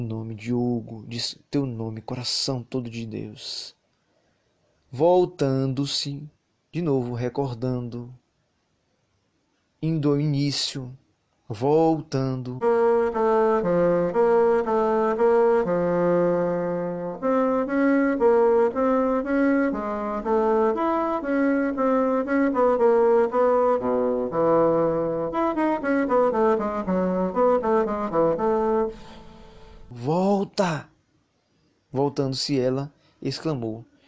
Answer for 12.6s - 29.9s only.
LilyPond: \new Staff \with { instrumentName = "bassoon" } { \time 4/4 \tempo 4 = 118 ais4 a4 f4 ais4 | a4 ais4 f2~ | f4 c'4 cis'4 ais4 | c'4 cis'4 gis4 a4 |
e'4 cis'4 c'4 cis'8 b8 | ais4 b4 b,4 e4~ | e4 e'8 dis'8 cis'8 b8 a8 gis8 | fis4 b8 a8 gis8 e8 a4 | }